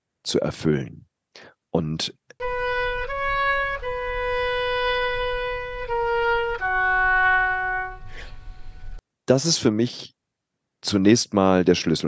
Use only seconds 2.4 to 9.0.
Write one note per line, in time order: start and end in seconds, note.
2.40 3.08 B4
3.08 3.77 C#5
3.82 5.88 B4
5.88 6.58 A#4
6.60 7.99 F#4